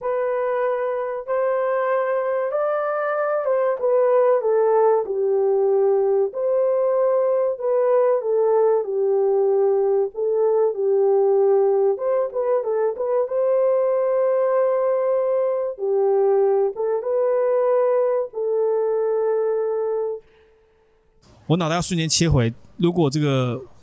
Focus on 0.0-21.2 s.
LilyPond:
\new Staff \with { instrumentName = "horn" } { \time 4/4 \tempo 4 = 95 b'2 c''2 | d''4. c''8 b'4 a'4 | g'2 c''2 | b'4 a'4 g'2 |
a'4 g'2 c''8 b'8 | a'8 b'8 c''2.~ | c''4 g'4. a'8 b'4~ | b'4 a'2. | }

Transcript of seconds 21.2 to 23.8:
我脑袋要瞬间切回。如果这个